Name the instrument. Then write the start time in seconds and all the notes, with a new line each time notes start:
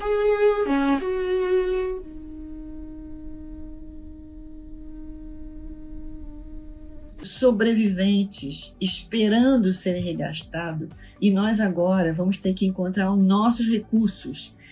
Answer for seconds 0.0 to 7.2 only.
viola
0.00 G#4
0.66 C#4
1.00 F#4
1.98 D#4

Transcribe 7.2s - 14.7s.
sobreviventes esperando serem regastados e nós agora vamos ter que encontrar os nossos recursos.